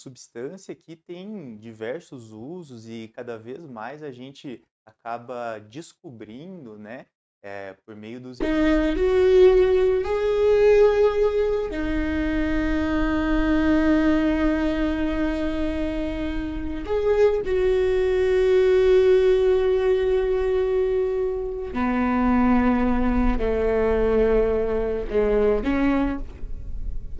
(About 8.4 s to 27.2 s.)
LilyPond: \new Staff \with { instrumentName = "viola" } { \time 4/4 \tempo 4 = 108 dis'4 fis'2 gis'4~ | gis'2 dis'2~ | dis'1~ | dis'2.~ dis'16 gis'8.~ |
gis'16 fis'2.~ fis'8.~ | fis'1 | b2. a4~ | a2 gis4 cis'4 | }